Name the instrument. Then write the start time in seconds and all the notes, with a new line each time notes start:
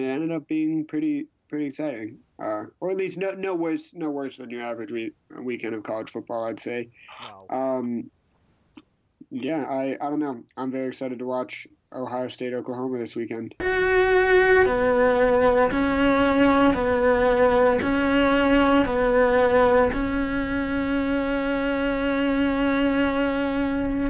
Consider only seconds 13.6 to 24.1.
cello
13.60 F#4
14.65 B3
15.71 C#4
16.73 B3
17.82 C#4
18.85 B3
19.93 C#4